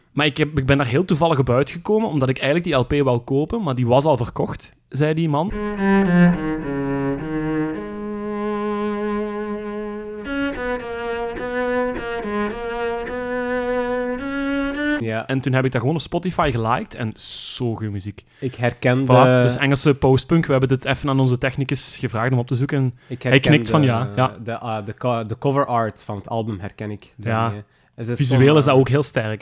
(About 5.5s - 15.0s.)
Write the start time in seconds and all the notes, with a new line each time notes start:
5.52 G#3
5.78 G3
6.05 F3
6.34 D#3
6.62 C#3
7.19 D#3
7.74 G#3
10.25 C#4
10.56 B3
10.80 A#3
11.38 B3
11.98 A#3
12.23 G#3
12.50 A#3
13.08 B3
14.19 C#4
14.74 D4